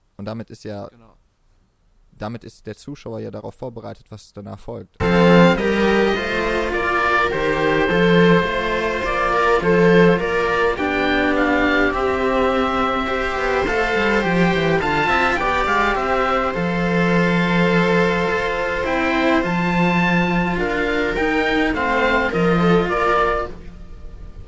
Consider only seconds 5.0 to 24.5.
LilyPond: <<
  \new Staff \with { instrumentName = "oboe" } { \time 4/4 \tempo 4 = 104 f''4 dis''2 d''4 | c''2. d''4 | c''4 d''4 g''4 f''4 | e''2. f''4 |
g''4 a''4 g''8 f''8 e''4 | f''1 | g''4 a''2 f''4 | g''4 f''4 dis''4 d''4 | }
  \new Staff \with { instrumentName = "viola" } { \time 4/4 a'4 ais'4 c''4 ais'4~ | ais'4 a'4 c''4. ais'8 | a'4 ais'4 g'2~ | g'2 c''2~ |
c''4 f''8 e''8 d''4 c''4~ | c''1~ | c''2. ais'4~ | ais'4 c''4 ais'8 a'8 ais'4 | }
  \new Staff \with { instrumentName = "cello" } { \time 4/4 c'4 g'4 f'2 | g'4 f'2.~ | f'2 d'2 | c'2 g'4 a'4 |
g'4 f'4 g'2 | a'1 | e'4 f'2. | dis'4 c'4 f'2 | }
  \new Staff \with { instrumentName = "cello" } { \time 4/4 f4 g4 a4 ais4 | dis4 f4 a4 ais4 | f4 ais4 b2 | c'2~ c'8 b8 a8 g8 |
f8 e8 d8 c'8 b8 gis8 c'4 | f2. f'4 | c'4 f2 d'4 | dis'4 a4 f4 ais4 | }
>>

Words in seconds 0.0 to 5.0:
Und damit ist ja, Genau. damit ist der Zuschauer ja darauf vorbereitet, was danach folgt.